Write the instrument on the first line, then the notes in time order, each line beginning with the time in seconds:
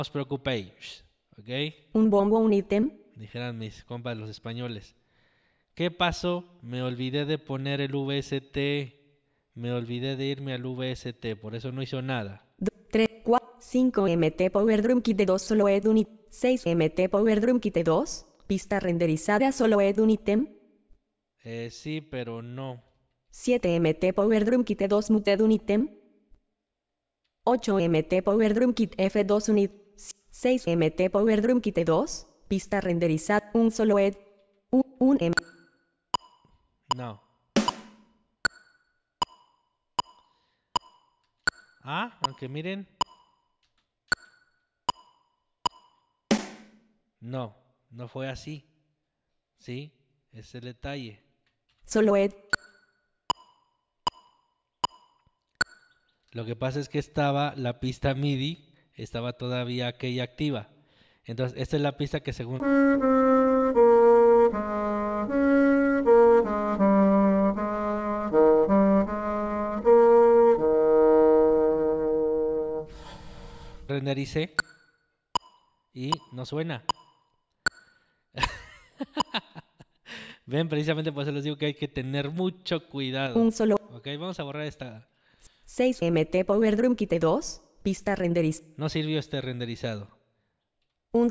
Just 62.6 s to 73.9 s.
bassoon
62.60 C#4
62.99 C4
63.74 A#3
64.52 G#3
65.27 C#4
66.05 A#3
66.43 G#3
66.77 G3
67.55 G#3
68.31 D#3
68.67 G3
69.05 G#3
69.83 A#3
70.57 D#3